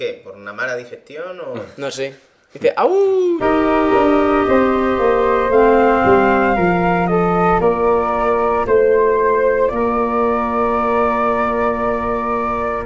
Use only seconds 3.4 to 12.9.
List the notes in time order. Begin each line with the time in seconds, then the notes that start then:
3.40 D#4 G4 A#4 D#5
3.93 D4
4.48 C4 C5
4.98 A#3
5.49 A3 C4 F5
6.04 G3
6.55 F3 F4 A#4
7.06 A4 D#5
7.60 A#3 A#4 D5
8.66 A3 C5
9.67 A#3 D5
9.74 A#4